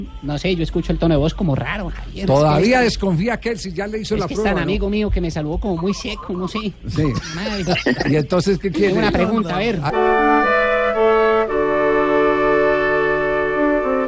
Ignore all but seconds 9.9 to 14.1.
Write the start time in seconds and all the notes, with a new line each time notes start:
9.90 A3 F#4 D5 F#5
10.16 D4
10.42 G#3 B4 E5
10.93 A3 A4 C#5
11.47 D3 F#4 A4 D5
13.55 D4
13.83 C4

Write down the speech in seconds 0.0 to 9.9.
no sé, yo escucho el tono de voz como raro, Javier. Todavía es que, desconfía que él si ya le hizo la que prueba. Amigo mío que me saludó como muy seco, no sé. Sí. Madre. Y entonces, ¿qué quiere? Tengo una pregunta, a ver.